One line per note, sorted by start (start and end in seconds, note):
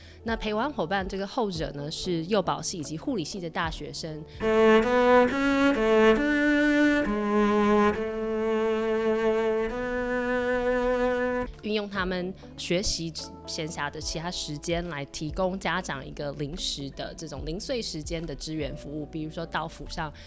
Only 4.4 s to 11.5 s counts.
4.40 4.83 A3
4.83 5.27 B3
5.31 5.75 C#4
5.75 6.16 A3
6.16 7.04 D4
7.05 7.93 G#3
7.94 9.69 A3
9.69 11.46 B3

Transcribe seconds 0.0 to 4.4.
那陪玩伙伴这个后者呢，是幼保系以及护理系的大学生，